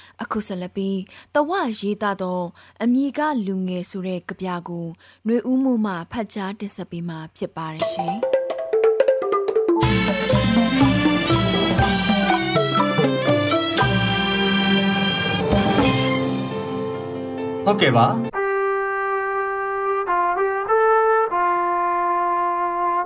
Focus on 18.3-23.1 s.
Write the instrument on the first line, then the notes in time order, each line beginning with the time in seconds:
trombone
18.34 G4
20.07 F4
20.36 G4
20.68 A4
21.30 F4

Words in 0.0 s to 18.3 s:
အခုဆက်လက်ပြီးတဝရေးသားသောအမိကလူငယ်ဆိုတဲ့ကြပြကိုຫນွေဦးမှုမှဖတ်ကြားတင်ဆက်ပေးမှာဖြစ်ပါတယ်ရှင်။ဟုတ်ကဲ့ပါ